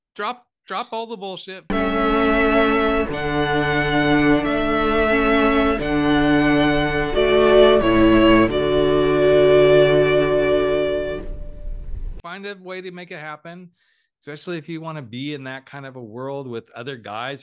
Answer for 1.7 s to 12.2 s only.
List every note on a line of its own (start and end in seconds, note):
1.70 3.05 A3
1.70 3.07 C#4
1.70 11.15 A4
1.70 3.07 E5
3.09 4.44 D3
3.09 5.09 D4
3.09 4.44 F#5
4.44 5.78 A3
4.44 5.79 E5
5.09 5.77 C#4
5.78 7.14 D3
5.78 7.12 D4
5.78 7.14 F#5
7.12 7.81 A3
7.12 7.80 F#4
7.12 7.81 D5
7.81 8.48 A2
7.81 8.50 E4
7.81 8.48 C#5
8.48 11.17 D3
8.48 11.19 F#4
8.48 11.20 D5